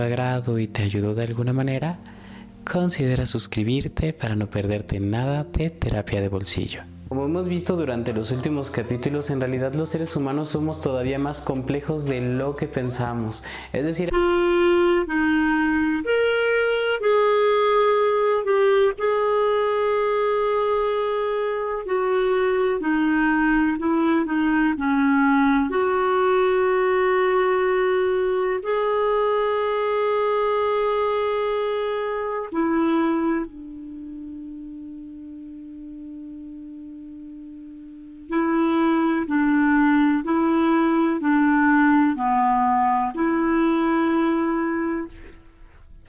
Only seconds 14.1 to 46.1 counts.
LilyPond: \new Staff \with { instrumentName = "clarinet" } { \time 4/4 \tempo 4 = 62 f'4 dis'4 ais'4 gis'4~ | gis'8 g'8 gis'2. | fis'4 dis'4 e'8 dis'8 cis'4 | fis'2. gis'4~ |
gis'2. e'4 | d'1~ | d'4 e'4 d'4 e'4 | d'4 b4 e'2 | }